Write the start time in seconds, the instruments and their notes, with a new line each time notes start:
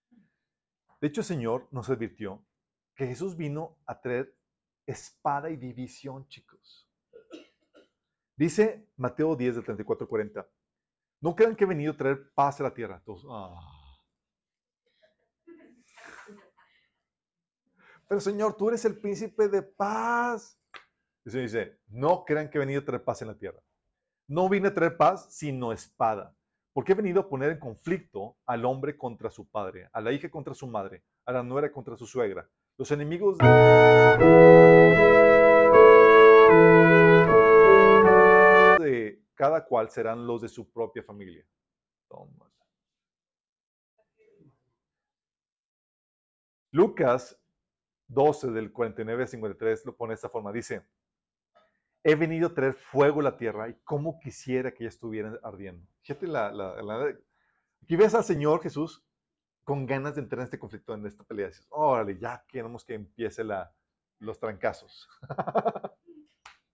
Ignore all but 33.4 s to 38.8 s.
33.40 tuba B2, trombone D#4, horn A4, trumpet F#5
34.19 tuba E3, trombone B3, horn G#4, trumpet E5
34.94 tuba G#3, trombone E4, horn B4
35.72 tuba A3, trumpet C#5
36.11 horn A4
36.48 tuba E3, trumpet B4
36.87 horn G#4
37.24 tuba A3, horn A4, trumpet C#5
37.65 tuba G3
38.02 tuba F#3, trombone F#4, trumpet D5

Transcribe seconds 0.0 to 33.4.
De hecho, el Señor nos advirtió que Jesús vino a traer espada y división, chicos. Dice Mateo 10 del 34 40. No crean que he venido a traer paz a la tierra. Ah. Pero Señor, tú eres el príncipe de paz. Se dice, no crean que he venido a traer paz en la tierra. No vine a traer paz, sino espada. Porque he venido a poner en conflicto al hombre contra su padre, a la hija contra su madre, a la nuera contra su suegra, los enemigos